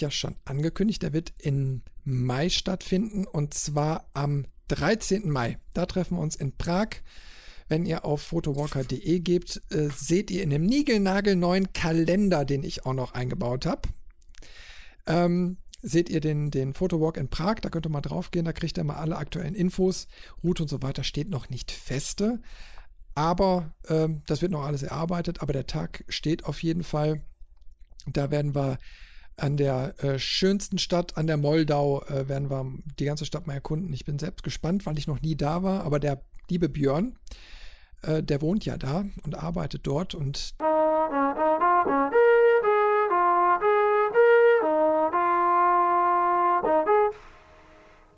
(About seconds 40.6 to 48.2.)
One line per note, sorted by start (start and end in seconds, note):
40.60 41.10 D#4
41.10 41.35 C#4
41.36 41.60 D#4
41.60 41.85 F4
41.87 42.11 C#4
42.11 42.62 A#4
42.62 43.09 G#4
43.09 43.60 F4
43.60 44.11 G#4
44.13 44.61 A#4
44.61 45.12 D#4
45.12 46.63 F4
46.65 46.86 D#4
46.86 47.11 G#4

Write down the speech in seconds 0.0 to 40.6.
ja schon angekündigt. Der wird im Mai stattfinden und zwar am 13. Mai. Da treffen wir uns in Prag. Wenn ihr auf photowalker.de gebt, äh, seht ihr in dem niegelnagelneuen Kalender, den ich auch noch eingebaut habe. Ähm, seht ihr den, den Photowalk in Prag, da könnt ihr mal draufgehen, da kriegt ihr mal alle aktuellen Infos. Route und so weiter steht noch nicht feste. Aber ähm, das wird noch alles erarbeitet, aber der Tag steht auf jeden Fall. Da werden wir an der äh, schönsten Stadt an der Moldau äh, werden wir die ganze Stadt mal erkunden. Ich bin selbst gespannt, weil ich noch nie da war, aber der liebe Björn, äh, der wohnt ja da und arbeitet dort und